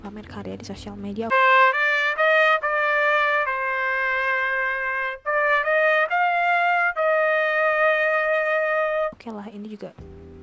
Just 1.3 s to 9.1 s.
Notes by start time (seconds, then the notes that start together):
1.30 C5
1.72 D5
2.17 D#5
2.62 D5
3.46 C5
5.25 D5
5.63 D#5
6.09 F5
6.95 D#5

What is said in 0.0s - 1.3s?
pamer karya di sosial media.